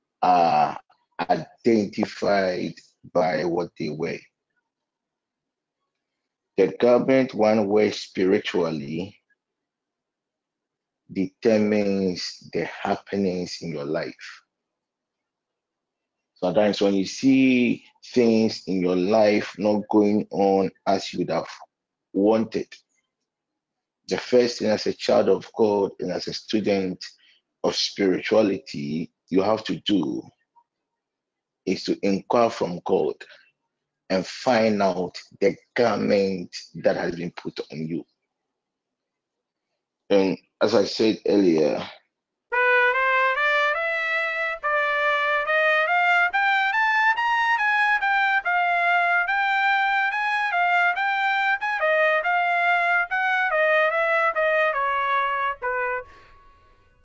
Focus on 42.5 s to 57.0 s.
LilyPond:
\new Staff \with { instrumentName = "trumpet" } { \time 4/4 \tempo 4 = 142 b'4 c''4 d''4 e''4~ | e''4 d''2 dis''4 | f''4 g''4 a''4 ais''4 | gis''4 g''4 f''2 |
g''2 gis''4 f''4 | g''4. gis''8 dis''4 f''4~ | f''4 fis''4 dis''4 e''4 | dis''4 cis''2 b'4 | }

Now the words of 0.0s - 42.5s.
are identified by what they wear. The garment one wears spiritually determines the happenings in your life. Sometimes when you see things in your life not going on as you would have wanted, the first thing as a child of God and as a student of spirituality you have to do is to inquire from God and find out the garment that has been put on you. And as I said earlier,